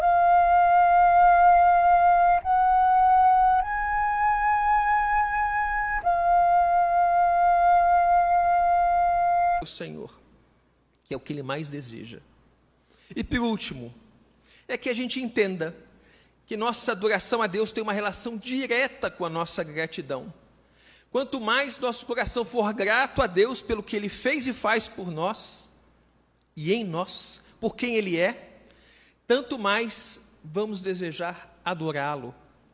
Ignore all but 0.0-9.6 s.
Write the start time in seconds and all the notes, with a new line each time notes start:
0.00 F5
2.42 F#5
3.62 G#5
6.03 F5